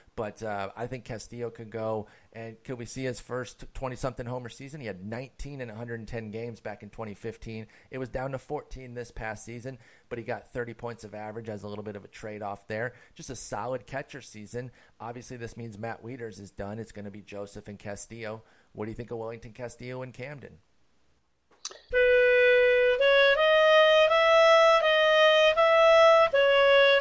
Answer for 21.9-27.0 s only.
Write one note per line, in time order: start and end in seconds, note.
21.92 22.99 B4
22.99 23.36 C#5
23.36 24.09 D#5
24.09 24.81 E5
24.81 25.54 D#5
25.55 26.28 E5
26.32 27.01 C#5